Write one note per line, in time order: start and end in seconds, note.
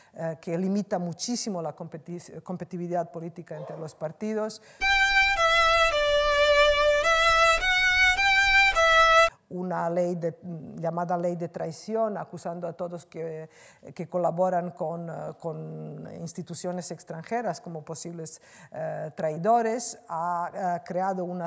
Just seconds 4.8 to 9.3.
4.80 5.36 G5
5.36 5.91 E5
5.91 7.03 D5
7.03 7.59 E5
7.60 8.16 F#5
8.16 8.73 G5
8.75 9.29 E5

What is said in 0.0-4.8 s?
eh, que limita muchísimo la competitividad política entre los partidos,